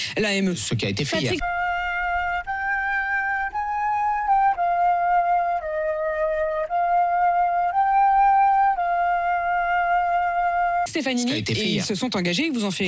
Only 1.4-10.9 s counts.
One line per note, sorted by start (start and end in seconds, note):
1.40 2.44 F5
2.45 3.51 G5
3.52 4.28 G#5
4.28 4.54 G5
4.56 5.61 F5
5.61 6.66 D#5
6.68 7.72 F5
7.72 8.76 G5
8.76 10.86 F5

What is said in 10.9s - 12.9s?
Ce Stefanini, qui a été fait et ils se sont engagés, ils vous ont fait